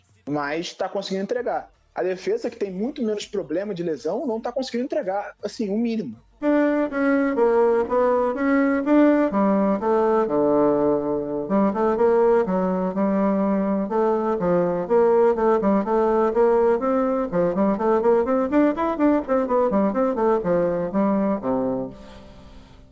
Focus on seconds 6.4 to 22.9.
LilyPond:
\new Staff \with { instrumentName = "bassoon" } { \time 4/4 \tempo 4 = 124 d'4 cis'4 ais4 b4 | cis'4 d'4 g4 a4 | d2~ d8 g8 a8 ais8~ | ais8 fis4 g2 a8~ |
a8 f4 ais4 a8 g8 a8~ | a8 ais4 c'4 f8 g8 a8 | ais8 c'8 d'8 e'8 d'8 c'8 b8 g8 | c'8 a8 f4 g4 c4 | }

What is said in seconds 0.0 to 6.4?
Mas está conseguindo entregar a defesa, que tem muito menos problema de lesão, não está conseguindo entregar, assim, o um mínimo.